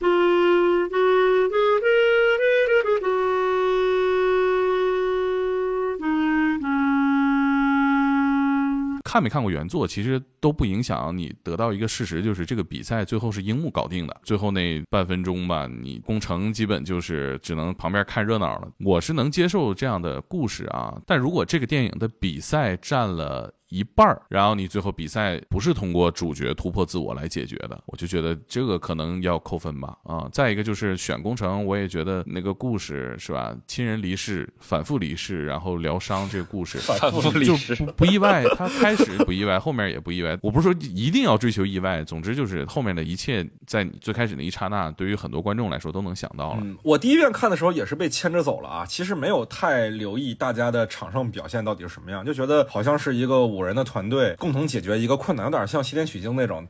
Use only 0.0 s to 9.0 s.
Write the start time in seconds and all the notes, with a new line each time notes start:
0.01 F4
0.90 F#4
1.49 G#4
1.81 A#4
2.38 B4
2.67 A#4
2.83 G#4
3.00 F#4
5.99 D#4
6.59 C#4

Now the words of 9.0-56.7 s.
看没看过原作，其实都不影响你得到一个事实，就是这个比赛最后是樱木搞定的。最后那半分钟吧，你宫城基本就是只能旁边看热闹了。我是能接受这样的故事啊，但如果这个电影的比赛占了。一半儿，然后你最后比赛不是通过主角突破自我来解决的，我就觉得这个可能要扣分吧。啊，再一个就是选工程，我也觉得那个故事是吧？亲人离世，反复离世，然后疗伤这个故事， 反复离世不不意外。他开始不意外，后面也不意外。我不是说一定要追求意外，总之就是后面的一切，在你最开始那一刹那，对于很多观众来说都能想到了。嗯，我第一遍看的时候也是被牵着走了啊，其实没有太留意大家的场上表现到底是什么样，就觉得好像是一个五人的团队共同解决一个困难，有点像西天取经那种。